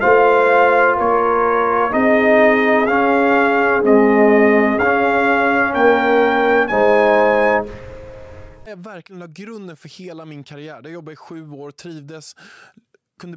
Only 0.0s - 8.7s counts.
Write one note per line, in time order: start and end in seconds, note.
0.00 0.98 A3
0.00 1.90 F4
0.00 0.96 C5
0.00 0.95 F5
0.96 1.93 A#3
0.96 1.91 A#4
0.96 1.93 C#5
1.90 2.87 C4
1.90 2.86 D#4
1.90 5.73 G#4
1.90 2.86 D#5
2.86 3.83 C#4
2.86 3.82 C#4
2.86 3.81 F5
3.82 4.78 G#3
3.82 4.78 C4
3.82 4.78 D#5
4.78 5.74 C#4
4.78 6.70 C#4
4.78 5.73 F5
5.73 6.69 A#3
5.73 6.68 A#4
5.73 6.67 G5
6.67 7.66 G#3
6.67 7.65 D#4
6.67 7.65 C5
6.67 7.62 G#5